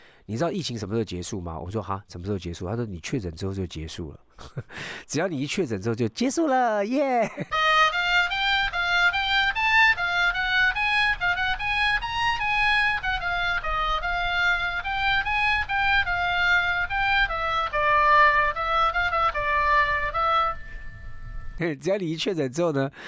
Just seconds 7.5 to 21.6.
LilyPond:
\new Staff \with { instrumentName = "oboe" } { \time 4/4 \tempo 4 = 147 dis''4 f''4 g''4 f''4 | g''4 a''4 f''4 fis''4 | gis''4 f''8 fis''8 gis''4 ais''4 | gis''4. fis''8 f''4 dis''4 |
f''2 g''4 gis''4 | g''4 f''2 g''4 | e''4 d''2 e''4 | f''8 e''8 d''2 e''4 | }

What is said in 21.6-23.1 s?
只要你一确诊之后呢，